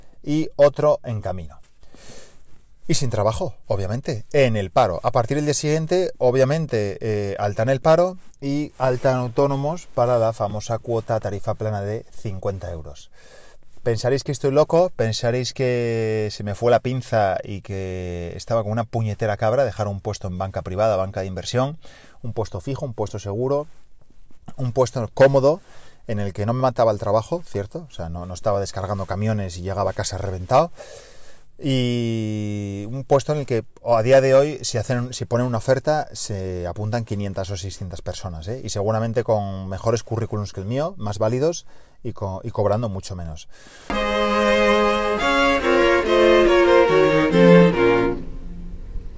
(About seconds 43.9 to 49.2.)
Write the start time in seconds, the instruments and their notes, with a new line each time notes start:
43.90 cello G#3, viola G#4, violin C5 D#5
45.17 cello C#4, violin C#5 F5
45.60 cello C4, violin F4 C#5, viola A#4
45.82 cello A#3
46.03 cello A3, viola F4, violin C5 D#5
46.46 cello A#3, violin A#4 C#5
46.65 violin C5
46.87 cello D#3, viola F#4, violin C#5
47.11 viola D#4
47.29 cello F3, viola C4, violin A4 C5
47.53 viola C#4
47.61 viola D#4
47.70 cello A#2, viola C#4, violin F4 A#4